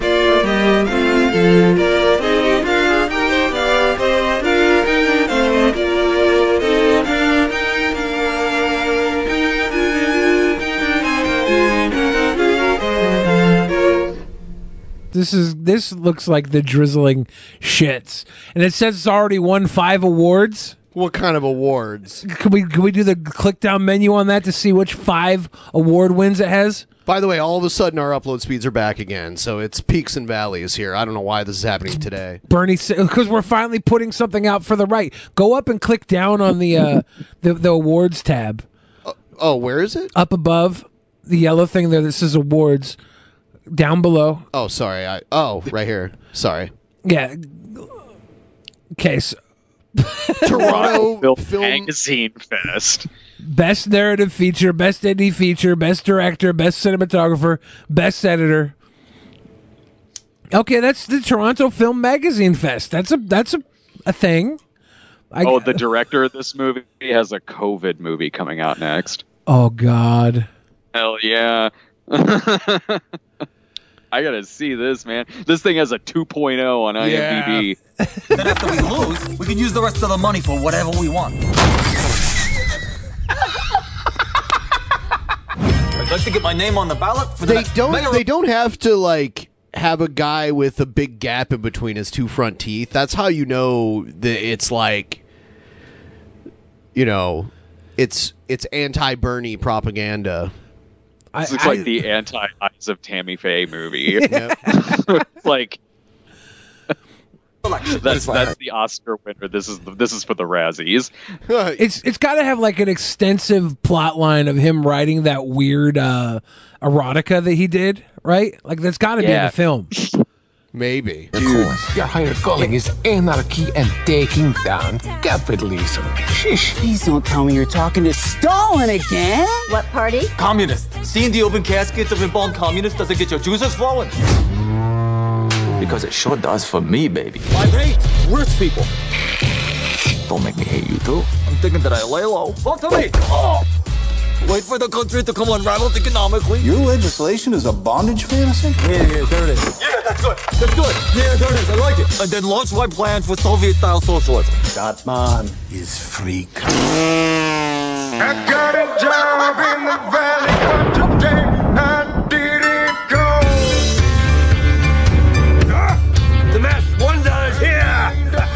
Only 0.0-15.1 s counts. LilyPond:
<<
  \new Staff \with { instrumentName = "violin" } { \time 4/4 \tempo 4 = 136 d''4 dis''4 f''2 | d''4 dis''4 f''4 g''4 | f''4 dis''4 f''4 g''4 | f''8 dis''8 d''2 dis''4 |
f''4 g''4 f''2~ | f''4 g''4 gis''2 | g''4 gis''8 g''8 gis''4 fis''4 | f''4 dis''4 f''4 cis''4 | }
  \new Staff \with { instrumentName = "violin" } { \time 4/4 f'4 g'4 f'4 a'4 | ais'4 gis'8 g'8 f'4 ais'8 c''8 | d''4 c''4 ais'2 | c''4 ais'2 a'4 |
ais'1~ | ais'1~ | ais'4 c''2 ais'4 | gis'8 ais'8 c''2 ais'4 | }
  \new Staff \with { instrumentName = "viola" } { \time 4/4 ais2 c'4 f'4~ | f'4 dis'4 ais'8 gis'8 g'4~ | g'2 f'4 dis'8 d'8 | c'4 f'2 dis'4 |
d'4 dis'4 d'2~ | d'4 dis'4 f'8 dis'8 f'4 | dis'2 f'8 dis'8 cis'8 dis'8 | f'8 fis'8 gis'4 a'4 f'4 | }
  \new Staff \with { instrumentName = "cello" } { \time 4/4 ais8 a8 g4 a4 f4 | ais4 c'4 d'4 dis'4 | b4 c'4 d'4 dis'4 | a4 ais2 c'4 |
d'4 dis'4 ais2~ | ais4 dis'4 d'2 | dis'8 d'8 c'8 ais8 gis4 ais8 c'8 | cis'4 gis8 fis8 f4 ais4 | }
>>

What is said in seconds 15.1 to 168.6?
This is this looks like the drizzling shits, and it says it's already won five awards. What kind of awards? Can we can we do the click down menu on that to see which five award wins it has? By the way, all of a sudden our upload speeds are back again, so it's peaks and valleys here. I don't know why this is happening today. Bernie, because we're finally putting something out for the right. Go up and click down on the uh, the, the awards tab. oh, where is it? Up above the yellow thing there This is awards. Down below. Oh, sorry. I oh, right here. Sorry. Yeah. Okay. So Toronto Film Magazine Fest. best narrative feature, best indie feature, best director, best cinematographer, best editor. Okay, that's the Toronto Film Magazine Fest. That's a that's a, a thing. I, oh, the director of this movie has a COVID movie coming out next. oh God. Hell yeah. I gotta see this, man. This thing has a 2.0 on IMDb. then after we lose, we can use the rest of the money for whatever we want. I'd like to get my name on the ballot for the They next don't. mayor- They don't have to like have a guy with a big gap in between his two front teeth. That's how you know that it's like, you know, it's it's anti Bernie propaganda. This looks like the anti Eyes of Tammy Faye movie. It's like that's that's the Oscar winner. This is the, this is for the Razzies. It's it's got to have like an extensive plot line of him writing that weird uh, erotica that he did, right? Like that's got to be in the film. Maybe. Of course, your higher calling is anarchy and taking down capitalism. Shish. Please don't tell me you're talking to Stalin again. What party? Communist. Seeing the open caskets of embalmed communists doesn't get your juices flowing. Because it sure does for me, baby. I hate rich people. Don't make me hate you too. I'm thinking that I lay low. Vote to me. Oh! Wait for the country to come unraveled economically. Your legislation is a bondage fantasy? Yeah, yeah, there it is. Yeah, that's good. That's good. Yeah, there it is. I like it. And then launch my plan for Soviet-style socialism. That man is freak. I got a job in the valley, but today I didn't go. The mass wonders here.